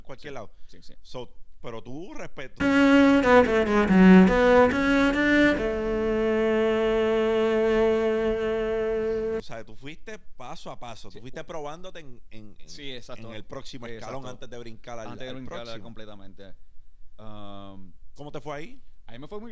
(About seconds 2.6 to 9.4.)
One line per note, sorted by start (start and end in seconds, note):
2.60 3.23 C#4
3.23 3.44 B3
3.46 3.66 A3
3.66 3.88 G#3
3.88 4.28 F#3
4.28 4.70 B3
4.71 5.14 C#4
5.14 5.56 D4
5.57 9.40 A3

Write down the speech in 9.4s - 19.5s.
o sea, tú fuiste paso a paso, tú fuiste probándote en, en, en- Sí, exacto. en el próximo escalón Exacto. antes de brincar al, Antes de al brincar próximo. completamente. Ah, ¿Cómo te fue ahí? A mí me fue muy